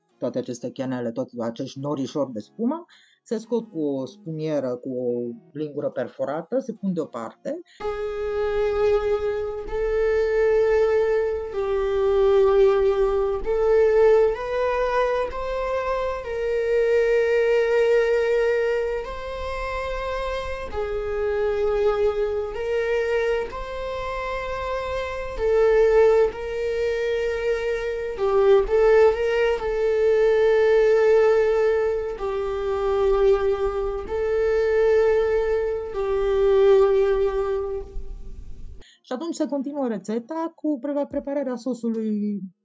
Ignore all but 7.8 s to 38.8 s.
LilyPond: \new Staff \with { instrumentName = "viola" } { \time 4/4 \tempo 4 = 64 gis'2 a'2 | g'2 a'4 b'4 | c''4 ais'2. | c''4.~ c''16 gis'2 ais'16~ |
ais'8. c''2 a'4 ais'16~ | ais'4.~ ais'16 g'8 a'8 ais'8 a'8.~ | a'2 g'2 | a'2 g'2 | }